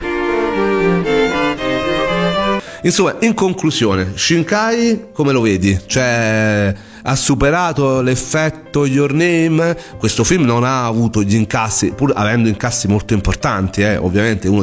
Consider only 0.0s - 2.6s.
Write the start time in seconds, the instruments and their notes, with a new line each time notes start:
0.01 cello A#3, viola D4, violin F4 A#4
0.26 cello A3
0.54 cello G3, violin G4
0.80 cello F3
1.02 cello D#3, viola C4, violin A4 F5
1.29 cello D3, viola D4, violin B4
1.56 cello C3, viola D#4, violin C5 D#5
1.82 cello D#3, viola F4
1.97 viola G4
2.07 cello F3, viola G#4, violin D5
2.34 cello G3, viola G4, violin B4